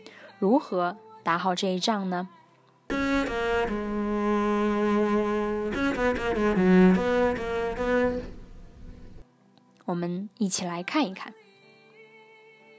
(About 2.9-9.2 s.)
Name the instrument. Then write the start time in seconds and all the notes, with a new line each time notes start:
cello
2.90 C#4
3.27 A#3
3.68 G#3
5.74 C#4
5.95 B3
6.17 A#3
6.35 G#3
6.56 F#3
6.95 B3
7.37 A#3
7.77 B3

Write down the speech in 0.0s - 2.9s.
如何打好这一仗呢？